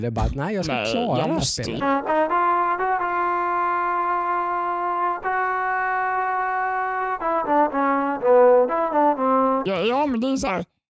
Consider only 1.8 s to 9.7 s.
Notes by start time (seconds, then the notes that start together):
1.80 C#4
2.07 D#4
2.30 F4
2.78 F#4
3.00 F4
5.23 F#4
7.20 E4
7.45 D4
7.71 C#4
8.21 B3
8.68 E4
8.91 D4
9.16 C4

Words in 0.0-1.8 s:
Det är bara, nej jag ska Nej, klara det jag här måste, spelet.